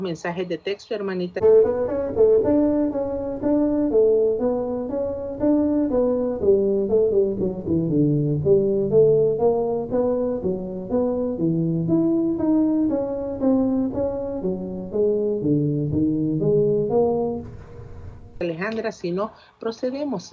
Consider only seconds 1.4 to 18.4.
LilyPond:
\new Staff \with { instrumentName = "tuba" } { \time 4/4 \tempo 4 = 120 a8 b8 cis'8 a8 d'4 cis'4 | d'4 a4 b4 cis'4 | d'4 b4 g4 a8 g8 | fis8 e8 d4 g4 a4 |
ais4 b4 fis4 b4 | e4 e'4 dis'4 cis'4 | c'4 cis'4 fis4 gis4 | d4 dis4 gis4 ais4 | }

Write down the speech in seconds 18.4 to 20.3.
Alejandra, si no, procedemos